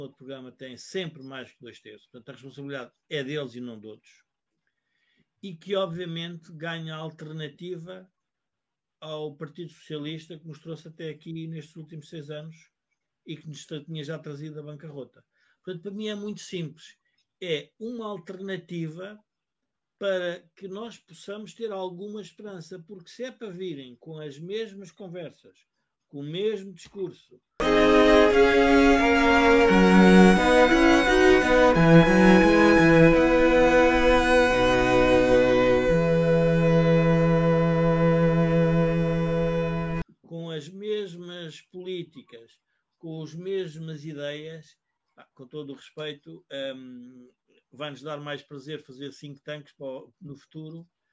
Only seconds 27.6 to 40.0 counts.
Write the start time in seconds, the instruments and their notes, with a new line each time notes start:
27.60 cello C4, viola D#4, violin G#4 D#5
28.30 cello C#4, viola C#4, violin F5
28.99 cello A#3, violin A#4
29.67 cello F#3, violin F#5
30.36 cello B3, viola D#4, violin B4
30.68 cello C#4, viola E4
31.06 cello D#4, viola F#4
31.41 cello B3, viola D#4
31.74 cello E3, viola E4, violin G#5
32.06 cello F#3
32.42 cello G#3
32.78 cello E3
33.14 cello B3, violin F#5
34.50 cello B2, viola D#4
35.89 cello E3, viola G#4, violin E5